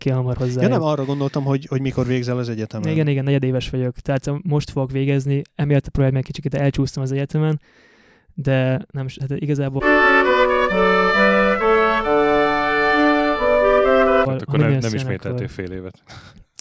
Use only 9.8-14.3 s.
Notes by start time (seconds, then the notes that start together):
9.80 D4 F#4 A4 D5
10.02 C#4
10.24 B3 B4
10.49 C#5
10.68 F#3 A4 D5
11.11 G3 B4 E5
11.59 A3 A4 C#5
12.03 D3 D5 F#5
12.92 D4
13.37 B3 D5
13.60 G4
13.83 C4 C5 E5
14.06 B4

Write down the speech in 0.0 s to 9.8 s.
ki hamar hozzá. Ja nem, arra gondoltam, hogy, hogy mikor végzel az egyetemen. Igen, igen, negyed éves vagyok. Tehát most fogok végezni, emiatt a projektben kicsit elcsúsztam az egyetemen, de nem, hát igazából...